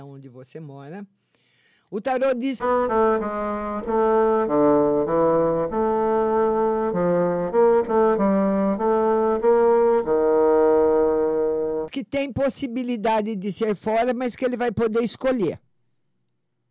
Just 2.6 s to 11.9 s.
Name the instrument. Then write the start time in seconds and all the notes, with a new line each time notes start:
bassoon
2.60 B3
2.88 A3
3.20 G#3
3.87 A3
4.47 D3
5.05 E3
5.70 A3
6.92 F3
7.51 A#3
7.87 A3
8.17 G3
8.77 A3
9.41 A#3
10.05 D#3